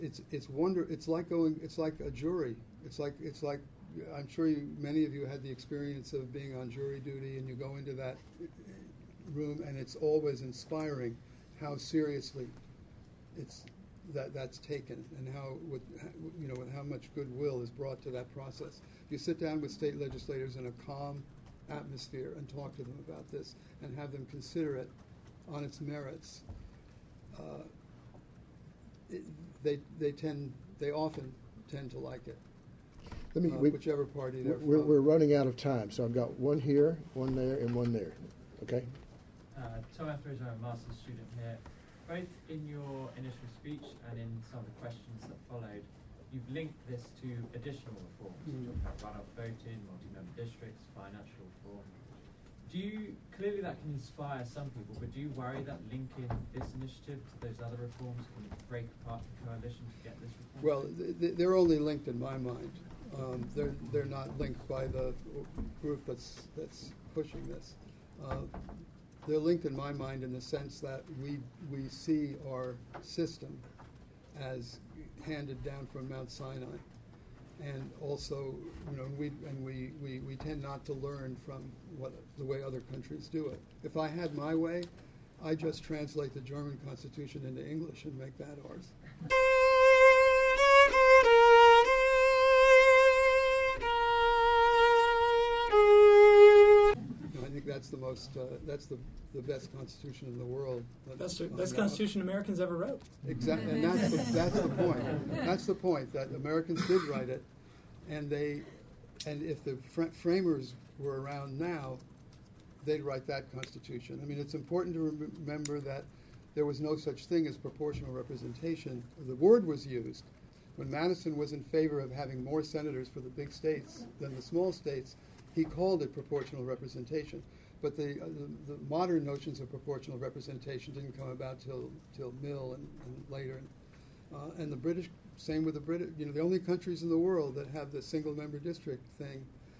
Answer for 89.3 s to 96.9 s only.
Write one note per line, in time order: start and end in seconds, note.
89.30 90.56 C5
90.56 90.88 C#5
90.92 91.23 C5
91.23 91.84 A#4
91.84 93.76 C5
93.81 95.70 A#4
95.70 96.94 G#4